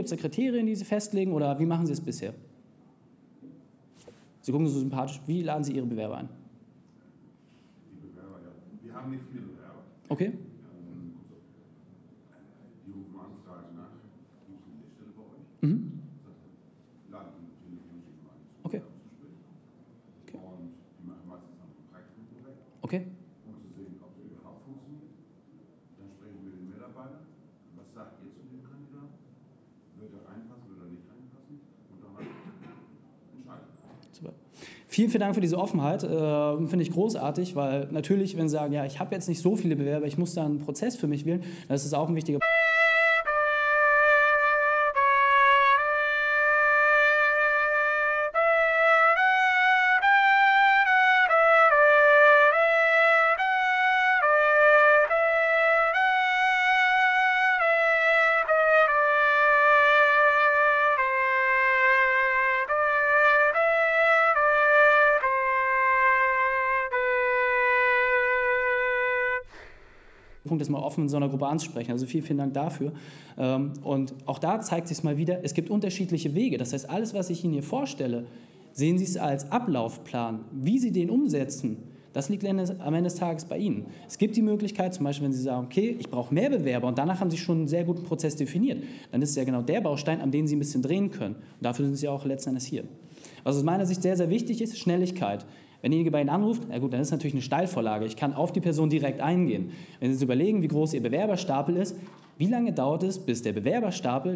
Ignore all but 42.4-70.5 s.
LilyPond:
\new Staff \with { instrumentName = "trumpet" } { \time 4/4 \tempo 4 = 71 e''4 d''2 cis''4 | d''2. e''4 | fis''4 g''4 fis''8 e''8 d''4 | e''4 fis''4 d''4 e''4 |
fis''2 e''4 dis''8 d''8~ | d''2 c''2 | d''4 e''4 d''4 c''4~ | c''4 b'2. | }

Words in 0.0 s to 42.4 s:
gibt es da Kriterien, die Sie festlegen oder wie machen Sie es bisher? Sie gucken so sympathisch. Wie laden Sie Ihre Bewerber ein? Die Bewerber, ja. Wir haben nicht viele Bewerber. Okay. Ähm, Die rufen an, fragen nach, es eine Stelle bei euch? Mhm. Laden die natürlich hin, schicken mal ein Okay. Gespräch. Okay. Und die machen meistens dann ein Praktikum direkt, Okay. um zu sehen, ob es überhaupt funktioniert. Dann sprechen wir mit den Mitarbeitern. Was sagt ihr zu dem Kandidaten? Wird er reinpassen oder nicht reinpassen? Und dann entscheiden. Super. Vielen, vielen Dank für diese Offenheit. Äh, Finde ich großartig, weil natürlich, wenn Sie sagen, ja, ich habe jetzt nicht so viele Bewerber, ich muss da einen Prozess für mich wählen, dann ist es auch ein wichtiger